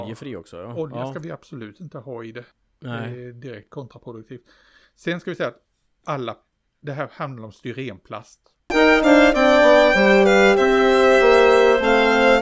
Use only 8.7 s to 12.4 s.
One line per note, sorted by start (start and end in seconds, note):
8.70 9.34 D#4
8.70 9.03 D#4
8.70 9.02 A#4
8.70 9.01 G5
9.03 9.34 D4
9.03 9.33 C5
9.03 9.34 F5
9.33 9.61 C4
9.33 9.95 D4
9.33 9.95 D5
9.33 10.25 G5
9.61 9.92 B3
9.94 10.56 G3
9.94 11.79 G4
9.94 10.25 C5
10.25 10.56 B4
10.25 10.56 F5
10.56 11.20 C4
10.56 12.41 C5
10.56 11.80 E5
11.20 11.79 A#3
11.79 12.41 A3
11.79 12.41 C4
11.79 12.41 F5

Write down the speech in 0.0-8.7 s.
oljefri också. Ja. Olja ja. ska vi absolut inte ha i det. Nej. Det är direkt kontraproduktivt. Sen ska vi säga att alla, det här handlar om styrenplast.